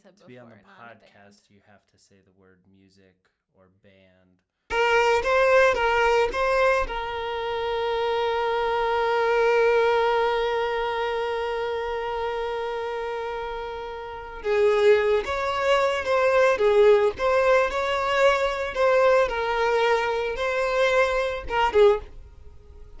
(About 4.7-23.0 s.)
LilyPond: \new Staff \with { instrumentName = "violin" } { \time 4/4 \tempo 4 = 111 ais'4 c''4 ais'4 c''4 | ais'1~ | ais'1~ | ais'1~ |
ais'2 gis'4. cis''8~ | cis''4 c''4 gis'4 c''4 | cis''2 c''4 ais'4~ | ais'4 c''2 ais'8 gis'8 | }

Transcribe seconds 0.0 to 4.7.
said to before, be on the not a band. podcast, you have to say the word music or band